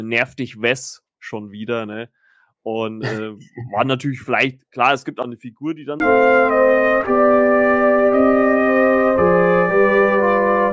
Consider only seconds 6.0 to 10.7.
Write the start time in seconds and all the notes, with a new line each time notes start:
6.00 A3 C4 C5 F5
6.50 D#5
7.04 B3 G4 D5
8.12 C4 D#5
8.65 C5
9.17 F3 G#4 D5
9.68 G3 G4 B4
10.20 F4